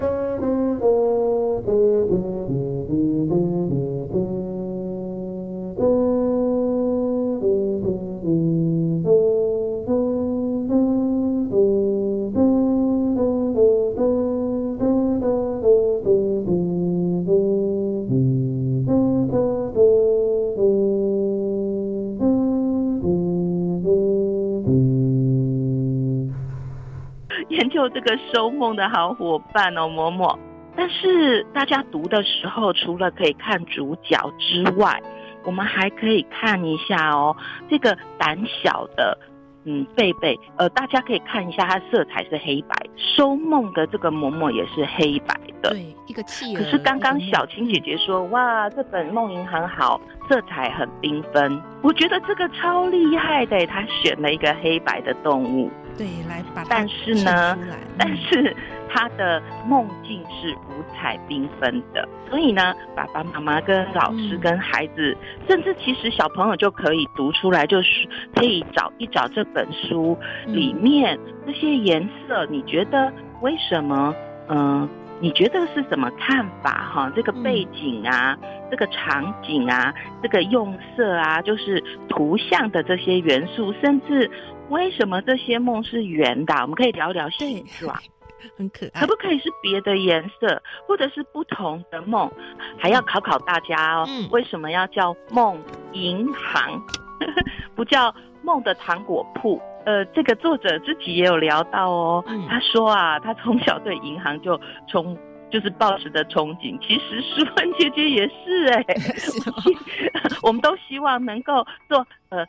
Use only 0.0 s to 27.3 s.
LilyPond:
\new Staff \with { instrumentName = "tuba" } { \time 4/4 \tempo 4 = 73 cis'8 c'8 ais4 gis8 fis8 cis8 dis8 | f8 cis8 fis2 b4~ | b4 g8 fis8 e4 a4 | b4 c'4 g4 c'4 |
b8 a8 b4 c'8 b8 a8 g8 | f4 g4 c4 c'8 b8 | a4 g2 c'4 | f4 g4 c2 | }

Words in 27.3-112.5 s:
研究这个收梦的好伙伴哦，嬷嬷。但是大家读的时候，除了可以看主角之外，我们还可以看一下哦，这个胆小的。嗯，贝贝，呃，大家可以看一下，它色彩是黑白。收梦的这个嬷嬷也是黑白的，对，一个气可是刚刚小青姐姐说，哇，这本梦银行好，色彩很缤纷。我觉得这个超厉害的，她选了一个黑白的动物。对，来把但是呢，但是他的梦境是五彩缤纷的，所以呢，爸爸妈妈跟老师跟孩子，甚至其实小朋友就可以读出来，就是可以找一找这本书里面这些颜色，你觉得为什么？嗯，你觉得是什么看法？哈，这个背景啊，这个场景啊，这个用色啊，就是图像的这些元素，甚至。为什么这些梦是圆的？我们可以聊聊形状，很可爱。可不可以是别的颜色，或者是不同的梦？还要考考大家哦。为什么要叫梦银行，不叫梦的糖果铺？呃，这个作者自己也有聊到哦。他说啊，他从小对银行就从就是抱持的憧憬。其实舒文 姐姐也是哎，我们都希望能够做呃。